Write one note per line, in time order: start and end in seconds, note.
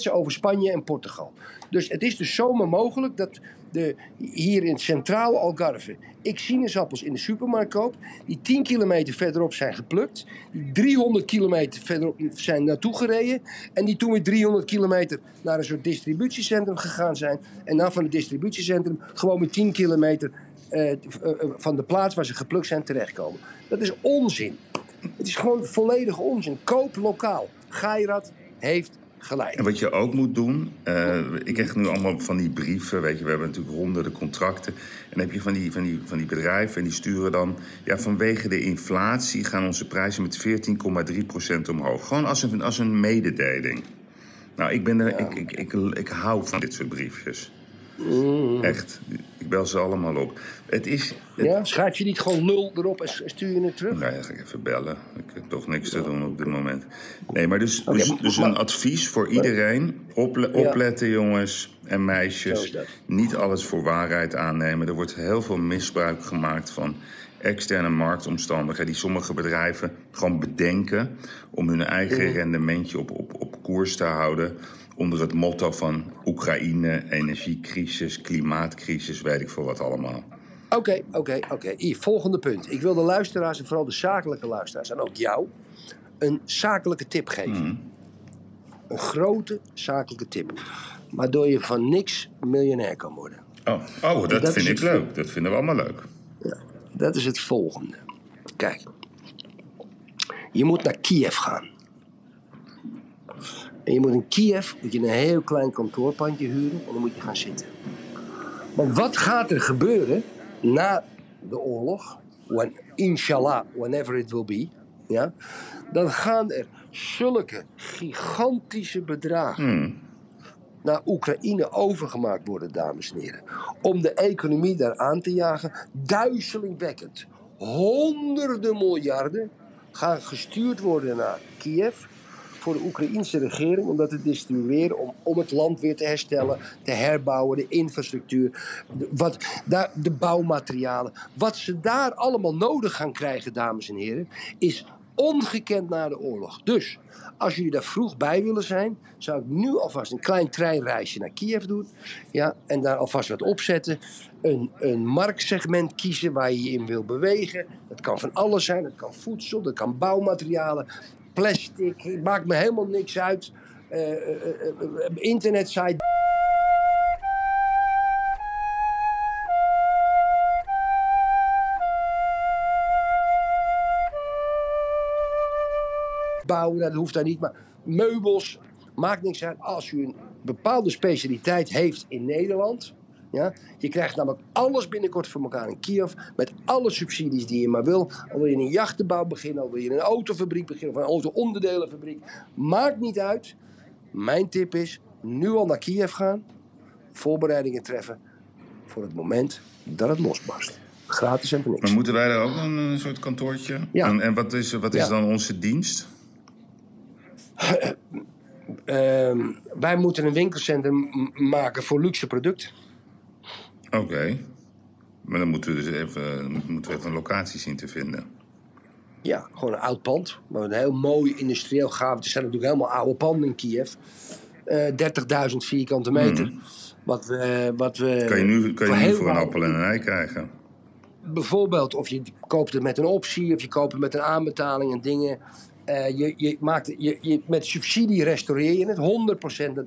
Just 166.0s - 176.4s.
166.00 167.15 F5
167.21 168.37 G5
168.38 169.47 G#5
169.47 170.62 F5
170.66 171.78 G5
171.78 174.09 F5
174.11 176.42 D5